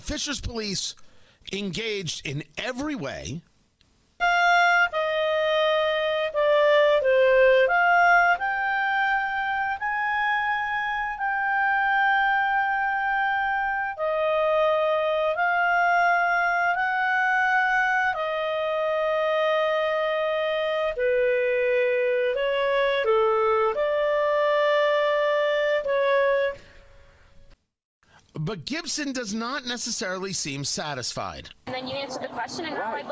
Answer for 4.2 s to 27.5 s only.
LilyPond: \new Staff \with { instrumentName = "clarinet" } { \time 4/4 \tempo 4 = 86 f''4 dis''2 d''4 | c''4 f''4 g''2 | gis''2 g''2~ | g''2 dis''2 |
f''2 fis''2 | dis''1 | b'2 cis''4 a'4 | d''2. cis''4 | }